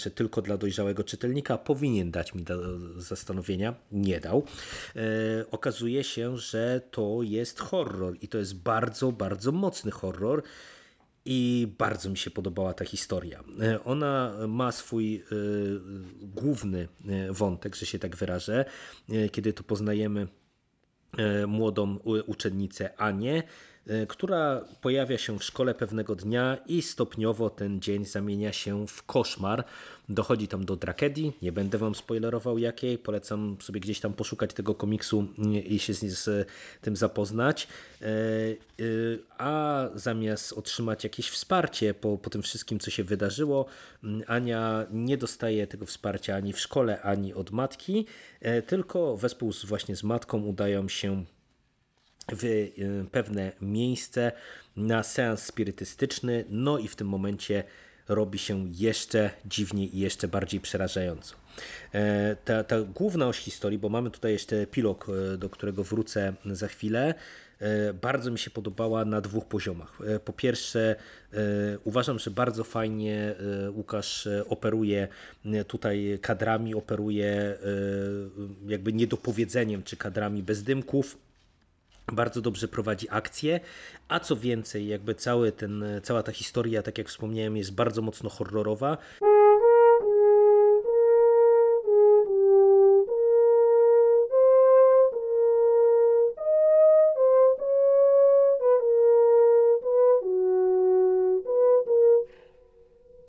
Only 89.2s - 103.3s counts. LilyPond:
\new Staff \with { instrumentName = "horn" } { \time 4/4 \tempo 4 = 147 gis'4 ais'4 gis'2 | ais'2~ ais'8 gis'4 g'8~ | g'4. ais'2~ ais'8~ | ais'8 c''2 ais'4.~ |
ais'4. dis''2 c''8~ | c''8 cis''2~ cis''8 b'8 ais'8~ | ais'2 b'4 fis'4~ | fis'2 b'4 ais'4 | }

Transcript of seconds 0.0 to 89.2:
że tylko dla dojrzałego czytelnika, powinien dać mi do zastanowienia, nie dał. Okazuje się, że to jest horror i to jest bardzo, bardzo mocny horror. I bardzo mi się podobała ta historia. E, ona ma swój e, główny e, wątek, że się tak wyrażę, kiedy to poznajemy młodą uczennicę Anię, która pojawia się w szkole pewnego dnia i stopniowo ten dzień zamienia się w koszmar. Dochodzi tam do tragedii, nie będę wam spoilerował jakiej, polecam sobie gdzieś tam poszukać tego komiksu i się z, z tym zapoznać. E, e, a zamiast otrzymać jakieś wsparcie po, po tym wszystkim, co się wydarzyło, Ania nie dostaje tego wsparcia ani w szkole, ani od matki, tylko wespół właśnie z matką udają się w y, pewne miejsce na seans spirytystyczny, no i w tym momencie robi się jeszcze dziwniej i jeszcze bardziej przerażająco. E, ta, ta główna oś historii, bo mamy tutaj jeszcze epilog, e, do którego wrócę za chwilę, e, bardzo mi się podobała na dwóch poziomach. Po pierwsze, uważam, że bardzo fajnie Łukasz operuje tutaj kadrami, operuje jakby niedopowiedzeniem, czy kadrami bez dymków, bardzo dobrze prowadzi akcję, a co więcej, jakby cały ten, cała ta historia, tak jak wspomniałem, jest bardzo mocno horrorowa